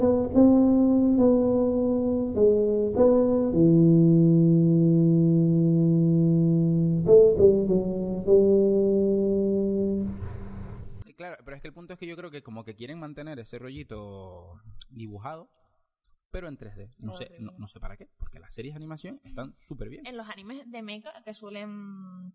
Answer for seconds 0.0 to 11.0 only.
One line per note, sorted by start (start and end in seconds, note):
0.00 0.29 B3
0.34 1.17 C4
1.17 2.34 B3
2.34 2.93 G#3
2.96 3.52 B3
3.52 7.05 E3
7.06 7.36 A3
7.38 7.67 G3
7.67 8.26 F#3
8.26 10.02 G3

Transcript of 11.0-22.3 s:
Eh, Claro, pero es que el punto es que yo creo que como que quieren mantener ese rollito dibujado, pero en 3D. No sé, no, no sé para qué, porque las series de animación están súper bien. En los animes de mecha, que suelen